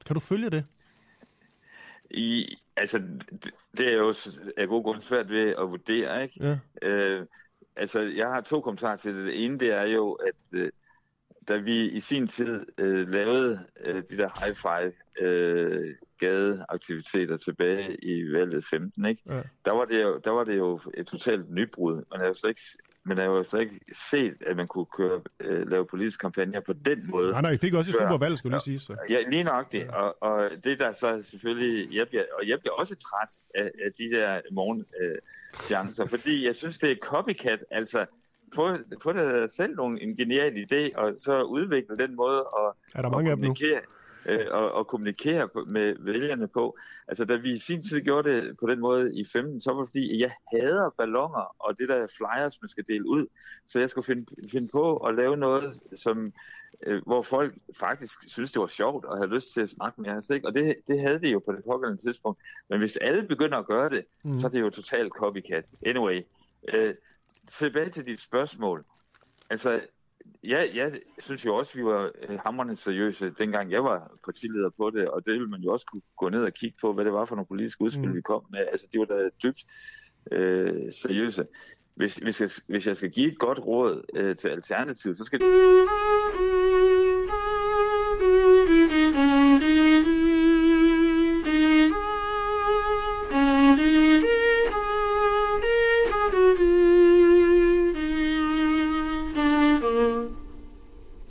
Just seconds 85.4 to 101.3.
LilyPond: \new Staff \with { instrumentName = "viola" } { \time 4/4 \tempo 4 = 129 fis'4 gis'4 fis'2 | gis'2 fis'4 e'8 dis'8 | cis'4 dis'4 e'2~ | e'4 dis'4 gis'2~ |
gis'4 cis'4 dis'4 ais'4 | gis'2 ais'4 gis'8 fis'8 | f'2. dis'4~ | dis'2 d'4 ais4 | }